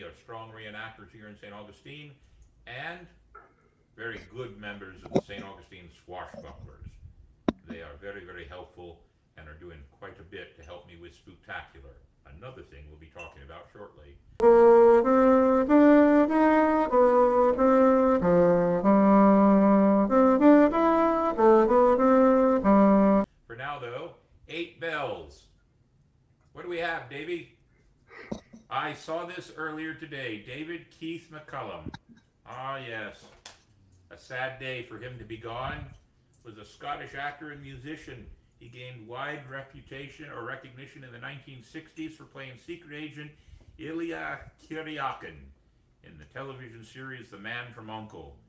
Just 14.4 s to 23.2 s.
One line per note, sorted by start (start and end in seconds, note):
14.40 15.02 A#3
15.02 15.65 C4
15.67 16.28 D4
16.28 16.89 D#4
16.89 17.53 B3
17.57 18.20 C4
18.21 18.82 F3
18.82 20.08 G3
20.08 20.39 C4
20.39 20.70 D4
20.70 21.34 E4
21.37 21.67 A3
21.67 21.96 B3
21.96 22.60 C4
22.63 23.24 G3